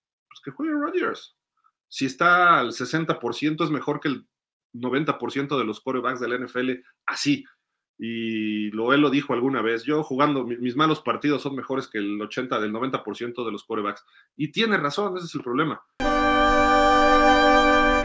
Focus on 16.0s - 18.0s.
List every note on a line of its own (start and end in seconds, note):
16.00 18.03 B3
16.00 18.04 D4
16.00 18.04 D5
16.00 18.03 G5